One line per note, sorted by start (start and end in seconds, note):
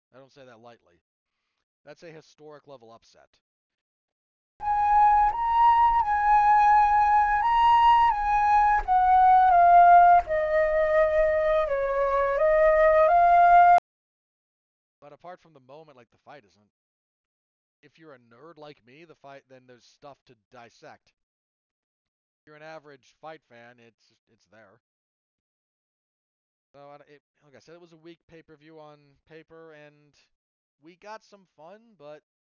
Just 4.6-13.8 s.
4.60 5.31 G#5
5.32 6.01 A#5
6.01 7.41 G#5
7.41 8.10 A#5
8.10 8.81 G#5
8.85 9.50 F#5
9.50 10.21 F5
10.26 11.67 D#5
11.67 12.37 C#5
12.37 13.08 D#5
13.08 13.78 F5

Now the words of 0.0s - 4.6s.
I don't say that lightly. That's a historic level upset.